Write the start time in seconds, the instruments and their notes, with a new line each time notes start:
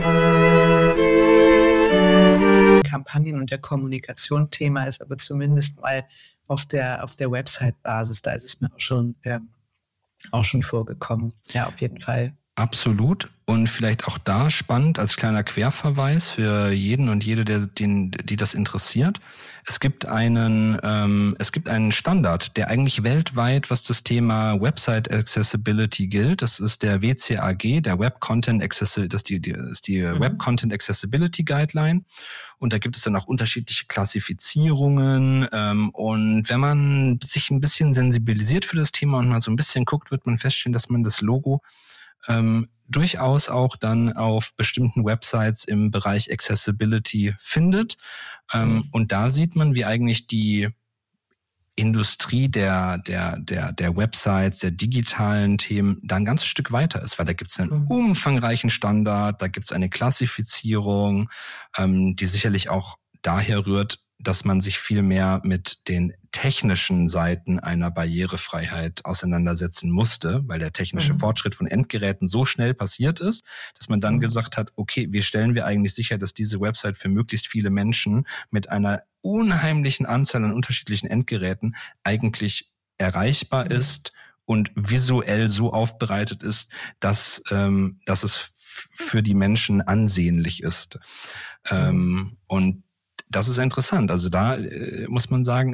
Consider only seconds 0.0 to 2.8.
0.00 cello E3, viola G#4, violin B4 E5
0.95 cello A3, viola E4, violin A4 C5
1.88 cello F#3, viola D4, violin D5
2.37 cello G3, violin G4 A#4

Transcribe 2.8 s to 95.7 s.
Kampagnen und der Kommunikation Thema ist, aber zumindest mal auf der, auf der Website-Basis, da ist es mir auch schon, ähm, auch schon vorgekommen. Ja, auf jeden Fall. Absolut. Und vielleicht auch da spannend als kleiner Querverweis für jeden und jede, der, den, die das interessiert. Es gibt einen, ähm, es gibt einen Standard, der eigentlich weltweit, was das Thema Website Accessibility gilt. Das ist der WCAG, der Web Content Accessibility, das ist die, die, ist die mhm. Web Content Accessibility Guideline. Und da gibt es dann auch unterschiedliche Klassifizierungen. Ähm, und wenn man sich ein bisschen sensibilisiert für das Thema und mal so ein bisschen guckt, wird man feststellen, dass man das Logo ähm, durchaus auch dann auf bestimmten Websites im Bereich Accessibility findet. Ähm, mhm. Und da sieht man, wie eigentlich die Industrie der, der, der, der Websites, der digitalen Themen da ein ganzes Stück weiter ist, weil da gibt es einen mhm. umfangreichen Standard, da gibt es eine Klassifizierung, ähm, die sicherlich auch daher rührt, dass man sich viel mehr mit den technischen Seiten einer Barrierefreiheit auseinandersetzen musste, weil der technische mhm. Fortschritt von Endgeräten so schnell passiert ist, dass man dann mhm. gesagt hat, okay, wie stellen wir eigentlich sicher, dass diese Website für möglichst viele Menschen mit einer unheimlichen Anzahl an unterschiedlichen Endgeräten eigentlich erreichbar mhm. ist und visuell so aufbereitet ist, dass, ähm, dass es für die Menschen ansehnlich ist. Ähm, und das ist interessant. Also da äh, muss man sagen,